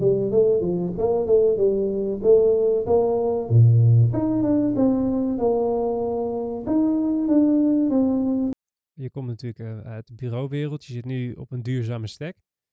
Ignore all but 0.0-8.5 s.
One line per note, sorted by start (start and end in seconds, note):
0.00 0.31 G3
0.31 0.60 A3
0.60 0.92 F3
0.97 1.26 A#3
1.26 1.57 A3
1.57 2.20 G3
2.22 2.85 A3
2.86 3.49 A#3
3.49 4.12 A#2
4.13 4.42 D#4
4.42 4.74 D4
4.76 5.38 C4
5.38 6.64 A#3
6.66 7.27 D#4
7.27 7.89 D4
7.89 8.53 C4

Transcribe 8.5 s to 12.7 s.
je komt natuurlijk eh, uit de bureauwereld, je zit nu op een duurzame stack.